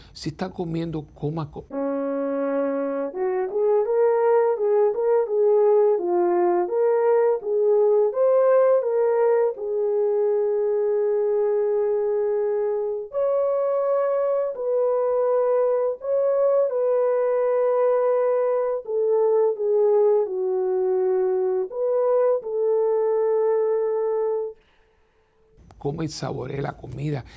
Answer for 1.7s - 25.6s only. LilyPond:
\new Staff \with { instrumentName = "horn" } { \time 4/4 \tempo 4 = 84 cis'2 fis'8 gis'8 ais'4 | gis'8 ais'8 gis'4 f'4 ais'4 | gis'4 c''4 ais'4 gis'4~ | gis'1 |
cis''2 b'2 | cis''4 b'2. | a'4 gis'4 fis'2 | b'4 a'2. | }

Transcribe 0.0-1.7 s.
Si está comiendo, coma,